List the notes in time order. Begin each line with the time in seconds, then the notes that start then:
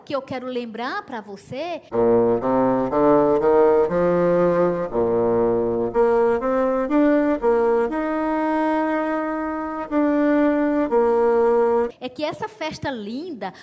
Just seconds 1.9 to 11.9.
1.92 A#2
2.40 C3
2.90 D3
3.40 D#3
3.88 F3
4.91 A#2
5.93 A#3
6.40 C4
6.88 D4
7.40 A#3
7.89 D#4
9.89 D4
10.90 A#3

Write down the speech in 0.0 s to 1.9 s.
que eu quero lembrar para você